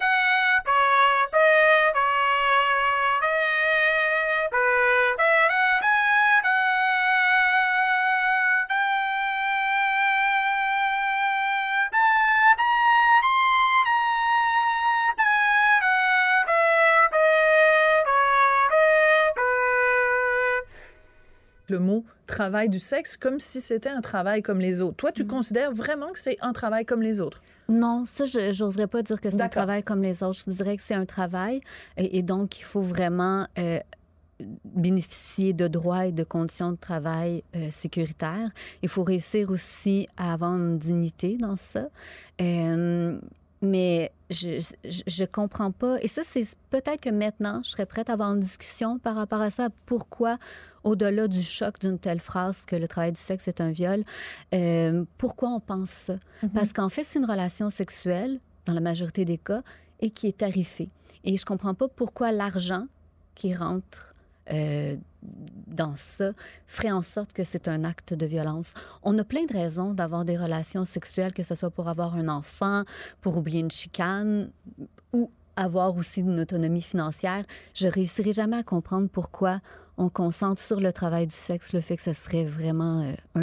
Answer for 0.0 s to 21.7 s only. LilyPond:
\new Staff \with { instrumentName = "trumpet" } { \time 4/4 \tempo 4 = 93 fis''4 cis''4 dis''4 cis''4~ | cis''4 dis''2 b'4 | e''8 fis''8 gis''4 fis''2~ | fis''4. g''2~ g''8~ |
g''2~ g''8 a''4 ais''8~ | ais''8 c'''4 ais''2 gis''8~ | gis''8 fis''4 e''4 dis''4. | cis''4 dis''4 b'2 | }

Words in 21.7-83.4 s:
le mot travail du sexe comme si c'était un travail comme les autres. Toi, tu considères vraiment que c'est un travail comme les autres? Non, ça, je j'oserais pas dire que c'est un travail comme les autres. Je dirais que c'est un travail et, et donc il faut vraiment euh, bénéficier de droits et de conditions de travail euh, sécuritaires. Il faut réussir aussi à avoir une dignité dans ça. Euh, mais je, je, je comprends pas. Et ça, c'est peut-être que maintenant, je serais prête à avoir une discussion par rapport à ça. Pourquoi, au-delà du choc d'une telle phrase que le travail du sexe est un viol, euh, pourquoi on pense ça? Parce qu'en fait, c'est une relation sexuelle, dans la majorité des cas, et qui est tarifée. Et je comprends pas pourquoi l'argent qui rentre euh, dans ça ferait en sorte que c'est un acte de violence. On a plein de raisons d'avoir des relations sexuelles, que ce soit pour avoir un enfant, pour oublier une chicane ou avoir aussi une autonomie financière. Je réussirai jamais à comprendre pourquoi on concentre sur le travail du sexe le fait que ce serait vraiment euh, un